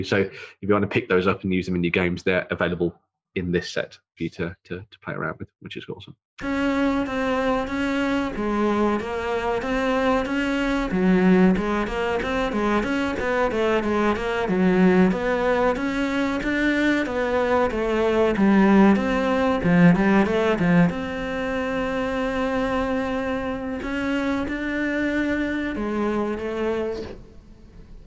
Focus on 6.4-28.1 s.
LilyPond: \new Staff \with { instrumentName = "cello" } { \time 4/4 \tempo 4 = 93 cis'4 c'4 cis'4 gis4 | ais4 c'4 cis'4 fis4 | gis8 ais8 c'8 gis8 cis'8 b8 a8 gis8 | ais8 fis4 b4 cis'4 d'8~ |
d'8 b4 a4 g4 c'8~ | c'8 f8 g8 a8 f8 c'4.~ | c'2. cis'4 | d'2 gis4 a4 | }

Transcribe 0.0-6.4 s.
So if you want to pick those up and use them in your games, they're available in this set for you to, to, to play around with, which is awesome.